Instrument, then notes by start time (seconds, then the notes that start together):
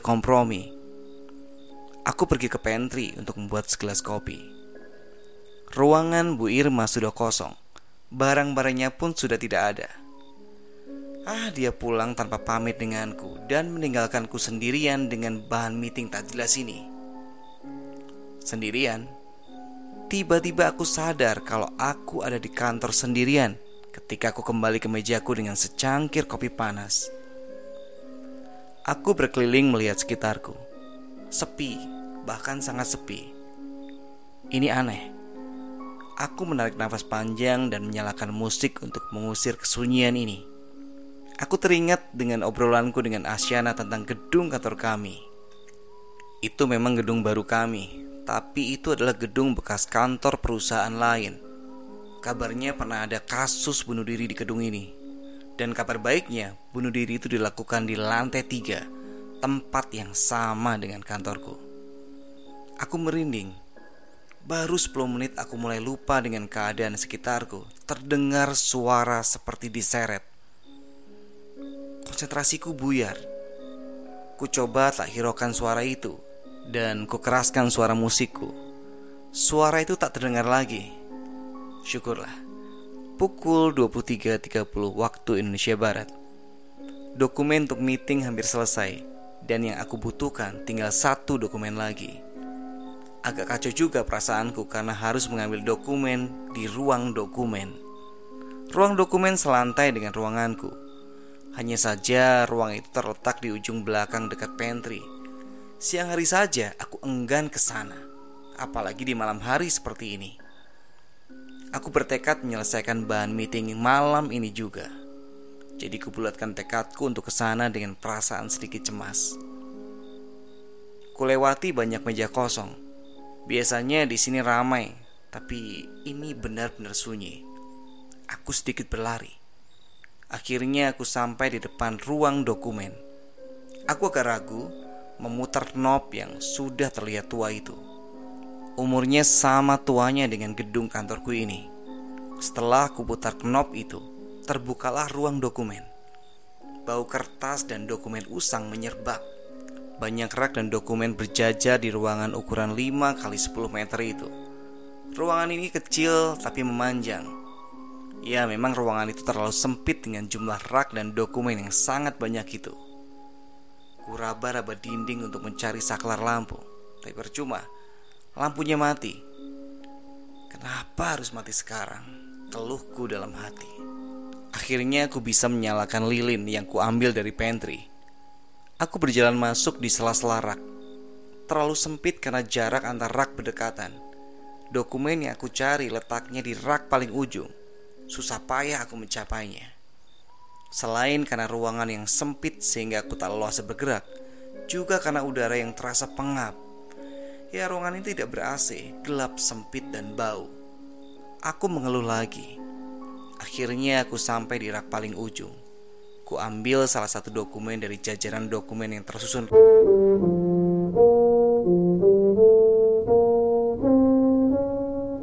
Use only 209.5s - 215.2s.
tuba
209.51 A3
209.84 G3
210.21 F3
210.95 A#3
211.64 F3
212.00 G3
212.35 A3
213.06 A#3
213.81 C4
214.50 C#4